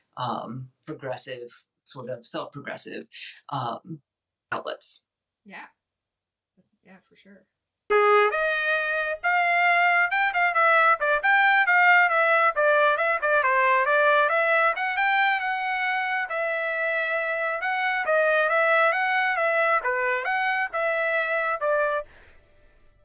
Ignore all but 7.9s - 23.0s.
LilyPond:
\new Staff \with { instrumentName = "trumpet" } { \time 4/4 \tempo 4 = 136 gis'4 dis''2 f''4~ | f''4 g''8 f''8 e''4 d''8 g''8~ | g''8 f''4 e''4 d''4 e''8 | d''8 c''4 d''4 e''4 fis''8 |
g''4 fis''2 e''4~ | e''2 fis''4 dis''4 | e''4 fis''4 e''4 b'4 | fis''4 e''2 d''4 | }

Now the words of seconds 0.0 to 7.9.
um, progressive, sort of self-progressive um, outlets. yeah. Yeah, for sure.